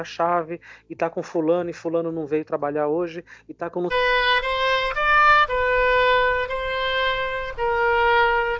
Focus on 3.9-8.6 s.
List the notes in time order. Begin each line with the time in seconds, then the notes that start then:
3.90 B4
4.42 C5
4.95 D5
5.48 B4
6.48 C5
7.57 A#4